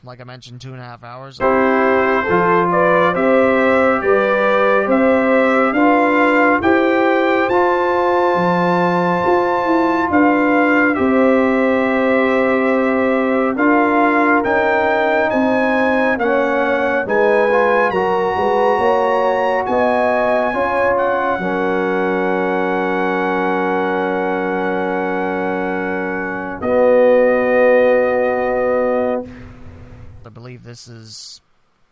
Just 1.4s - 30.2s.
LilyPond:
<<
  \new Staff \with { instrumentName = "trumpet" } { \time 4/4 \tempo 4 = 69 c''4. d''8 e''4 d''4 | e''4 f''4 g''4 a''4~ | a''2 f''4 e''4~ | e''2 f''4 g''4 |
gis''4 fis''4 gis''4 ais''4~ | ais''4 gis''4. fis''4.~ | fis''1~ | fis''4 dis''2. | }
  \new Staff \with { instrumentName = "horn" } { \time 4/4 g'4 a'8 b'8 c''4 b'4 | c''4 b'4 c''2~ | c''2 b'4 c''4~ | c''2 ais'2 |
c''4 cis''4 b'4 ais'8 b'8 | cis''4 dis''4 cis''4 ais'4~ | ais'1~ | ais'4 fis'2. | }
  \new Staff \with { instrumentName = "trombone" } { \time 4/4 e'4 f'4 g'2~ | g'4 f'4 g'4 f'4~ | f'2. g'4~ | g'2 f'4 dis'4~ |
dis'4 cis'4 dis'8 f'8 fis'4~ | fis'2 f'4 cis'4~ | cis'1~ | cis'4 b2. | }
  \new Staff \with { instrumentName = "tuba" } { \time 4/4 c'4 f4 c'4 g4 | c'4 d'4 e'4 f'4 | f4 f'8 e'8 d'4 c'4~ | c'2 d'4 cis'4 |
c'4 ais4 gis4 fis8 gis8 | ais4 b4 cis'4 fis4~ | fis1~ | fis4 b2. | }
>>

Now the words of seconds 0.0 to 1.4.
Like I mentioned, two and a half hours.